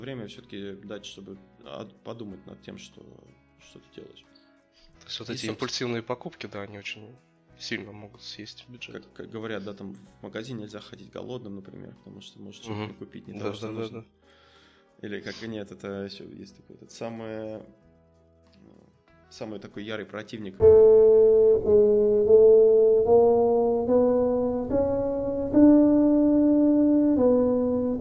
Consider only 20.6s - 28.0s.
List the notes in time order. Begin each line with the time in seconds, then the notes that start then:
20.60 A3
21.64 G#3
22.26 A3
23.05 A#3
23.87 B3
24.69 C#4
25.53 D4
27.16 B3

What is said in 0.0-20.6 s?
время все-таки дать, чтобы подумать над тем, что, что ты делаешь. То есть вот И, эти импульсивные покупки, да, они очень сильно могут съесть бюджет. Как, как говорят, да, там в магазин нельзя ходить голодным, например, потому что может что-то угу. не купить, не да, того, да, что да, нужно. Да. Или как нет, это еще есть такой этот самый самый такой ярый противник